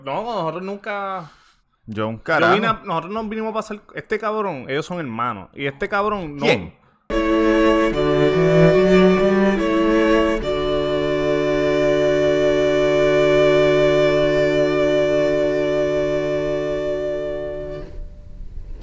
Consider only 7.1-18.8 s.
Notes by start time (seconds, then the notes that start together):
7.10 A3 E4 A4 C#5
7.92 D3 F#4 D5
8.34 E3
8.75 F#3
9.20 G3
9.55 A3 E4 C#5
10.41 D3 F#4 D5